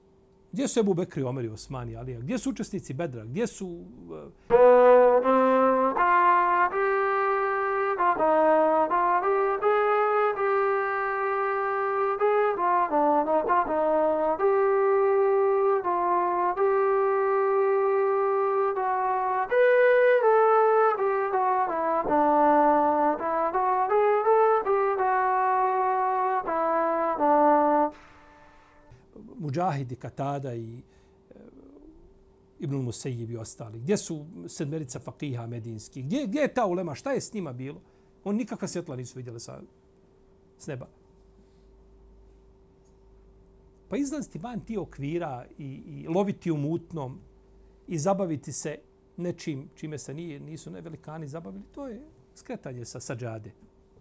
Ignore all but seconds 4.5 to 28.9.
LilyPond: \new Staff \with { instrumentName = "trombone" } { \time 4/4 \tempo 4 = 82 b4 c'4 f'4 g'4~ | g'8. f'16 dis'4 f'8 g'8 gis'4 | g'2~ g'8 gis'8 f'8 d'8 | dis'16 f'16 dis'4 g'2 f'8~ |
f'8 g'2. fis'8~ | fis'8 b'4 a'4 g'8 fis'8 e'8 | d'4. e'8 fis'8 gis'8 a'8 g'8 | fis'2 e'4 d'4 | }